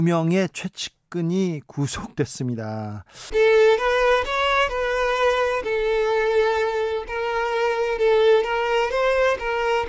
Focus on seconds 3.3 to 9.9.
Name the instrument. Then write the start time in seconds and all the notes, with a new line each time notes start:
violin
3.32 A4
3.77 B4
4.25 C#5
4.68 B4
5.63 A4
7.07 A#4
7.98 A4
8.43 A#4
8.90 C5
9.39 A#4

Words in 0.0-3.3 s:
명의 최측근이 구속됐습니다.